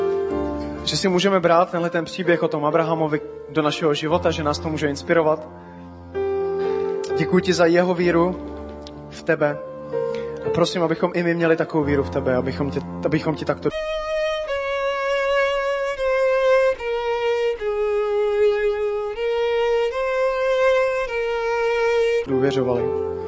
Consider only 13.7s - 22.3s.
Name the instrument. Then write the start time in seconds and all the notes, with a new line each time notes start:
violin
13.70 D#5
14.47 C#5
15.97 C5
16.78 A#4
17.59 G#4
19.15 A#4
19.91 C5
21.07 A#4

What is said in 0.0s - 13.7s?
že si můžeme brát tenhle ten příběh o tom Abrahamovi do našeho života, že nás to může inspirovat. Děkuji ti za jeho víru v tebe. A prosím, abychom i my měli takovou víru v tebe, abychom ti, abychom ti takto